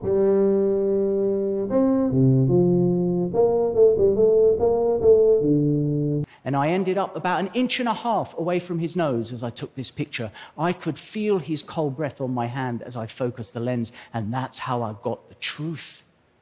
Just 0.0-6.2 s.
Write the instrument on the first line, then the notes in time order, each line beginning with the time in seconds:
tuba
0.02 G3
1.69 C4
2.10 C3
2.48 F3
3.33 A#3
3.74 A3
3.97 G3
4.15 A3
4.59 A#3
5.01 A3
5.41 D3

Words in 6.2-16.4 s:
and I ended up about an inch and a half away from his nose as I took this picture. I could feel his cold breath on my hand as I focused the lens, and that's how I got the truth.